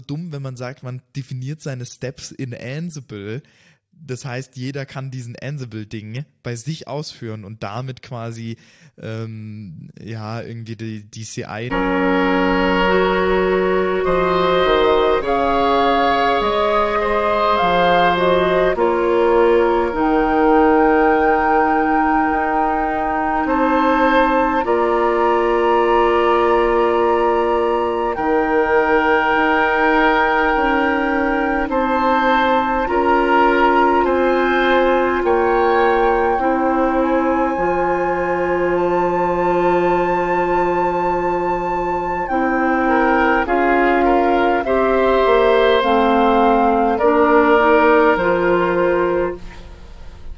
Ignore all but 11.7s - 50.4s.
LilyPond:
<<
  \new Staff \with { instrumentName = "flute" } { \time 4/4 \tempo 4 = 51 cis''2 dis''4 f''4 | dis''4 f''8 dis''8 cis''4 g''4~ | g''2 a''4 ais''4~ | ais''2 g''2~ |
g''4 a''4 ais''4 gis''4 | g''4. gis''4. a''4~ | a''2 g''4 f''4 | e''4 f''4 d''4 c''4 | }
  \new Staff \with { instrumentName = "oboe" } { \time 4/4 ais'2 c''4 cis''4~ | cis''8 c''4. ais'2~ | ais'2 c''4 d''4~ | d''2 ais'2~ |
ais'4 c''4 ais'4 c''4 | cis''4 c''2.~ | c''2~ c''8 ais'8 gis'8 ais'8 | c''2 ais'2 | }
  \new Staff \with { instrumentName = "clarinet" } { \time 4/4 cis'4 fis'2 gis'4~ | gis'4. fis'8 f'4 dis'4~ | dis'2. f'4~ | f'2 dis'2~ |
dis'2 f'2~ | f'4 e'4 f'2~ | f'2 e'4 f'4 | g'4 c'4 d'8 dis'8 f'4 | }
  \new Staff \with { instrumentName = "bassoon" } { \time 4/4 fis2 f8 dis8 cis4 | gis4 f4 ais4 dis4~ | dis4 dis'4 c'4 ais4~ | ais2 dis4 dis'4 |
cis'4 c'4 cis'4 c'4 | ais4 c'4 f2~ | f2 c'4 cis'4 | c'8 ais8 a4 ais4 f4 | }
>>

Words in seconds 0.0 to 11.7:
dumm, wenn man sagt, man definiert seine Steps in Ansible. Das heißt, jeder kann diesen Ansible-Ding bei sich ausführen und damit quasi ähm, ja irgendwie die, die CI